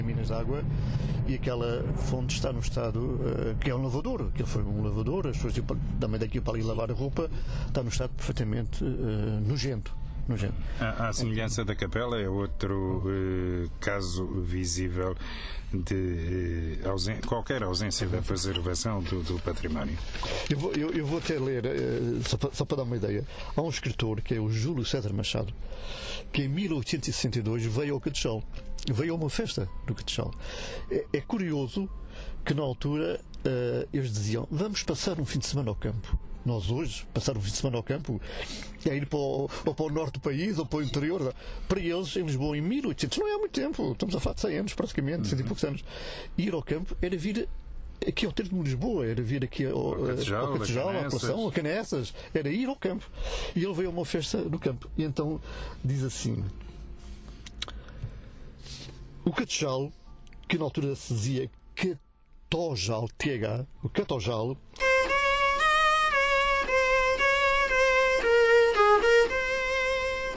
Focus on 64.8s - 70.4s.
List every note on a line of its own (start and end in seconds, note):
64.80 65.06 C5
65.08 65.59 C#5
65.59 66.11 D#5
66.11 66.63 C#5
66.67 67.18 C5
67.18 67.68 C#5
67.68 68.21 C5
68.22 68.74 A#4
68.74 69.00 G#4
69.02 69.28 A#4
69.29 70.34 C5